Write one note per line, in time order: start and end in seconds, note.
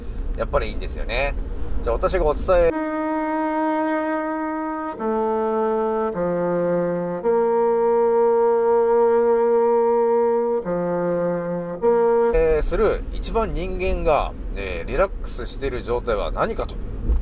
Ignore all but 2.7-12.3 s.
2.70 4.96 D#4
4.98 6.12 A3
6.14 7.22 F3
7.22 10.61 A#3
10.64 11.77 F3
11.81 12.33 A#3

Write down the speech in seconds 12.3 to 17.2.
えする一番人間が、えーリラックスしてる状態は何かと、